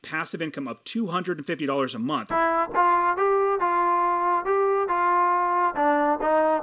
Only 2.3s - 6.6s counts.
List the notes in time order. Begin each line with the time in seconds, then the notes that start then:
2.30 E4
2.75 F4
3.17 G4
3.59 F4
4.45 G4
4.88 F4
5.76 D4
6.21 D#4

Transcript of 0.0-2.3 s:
passive income of $250 a month.